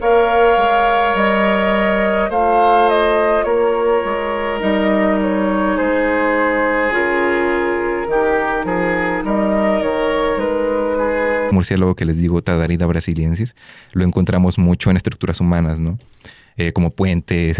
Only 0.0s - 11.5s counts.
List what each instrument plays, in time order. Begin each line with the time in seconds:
0.00 bassoon A#3, clarinet A#4, oboe C#5, flute F5
0.56 bassoon G#3
1.14 bassoon G3, flute D#5
2.29 bassoon A3, clarinet F4, oboe C5, flute F5
2.88 flute D#5
3.43 bassoon A#3, oboe A#4, flute C#5
4.04 bassoon G#3
4.59 bassoon G3, clarinet D#4, flute D#5
5.21 flute C#5
5.75 bassoon G#3, oboe G#4, flute C5
6.91 bassoon C#3, clarinet F4, flute A#4
8.06 bassoon D#3, clarinet D#4, oboe G4
8.64 bassoon F3, oboe G#4
9.24 bassoon G3, oboe A#4, flute D#5
9.81 bassoon D#3, flute C#5
10.36 bassoon G#3, flute B4
10.97 oboe G#4